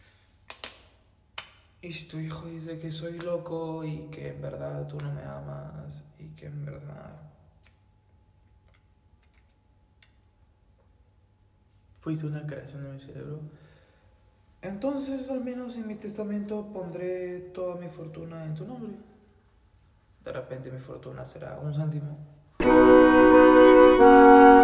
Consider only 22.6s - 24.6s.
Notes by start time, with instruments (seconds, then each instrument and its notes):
22.60 bassoon B2, clarinet D#4, violin F#4, flute B4
23.28 bassoon B3
23.97 bassoon A#3, clarinet C#4, flute F#5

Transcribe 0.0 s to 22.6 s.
Y si tu hijo dice que soy loco y que en verdad tú no me amas y que en verdad fuiste una creación de mi cerebro, entonces al menos en mi testamento pondré toda mi fortuna en tu nombre. De repente mi fortuna será un céntimo,